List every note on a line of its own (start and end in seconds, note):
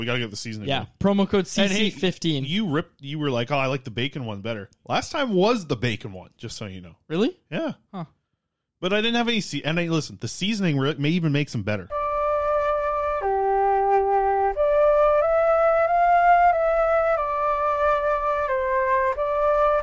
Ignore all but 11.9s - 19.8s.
11.90 13.21 D5
13.21 14.53 G4
14.55 15.21 D5
15.21 15.87 E5
15.87 16.52 F5
16.52 17.17 E5
17.17 18.48 D5
18.48 19.14 C5
19.16 19.82 D5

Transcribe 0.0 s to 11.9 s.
We got to get the seasoning. Yeah, promo code And CC15. You ripped. You were like, oh, I like the bacon one better. Last time was the bacon one. Just so you know. Really? Yeah. Huh. But I didn't have any. Se- and I listen. The seasoning re- may even make some better.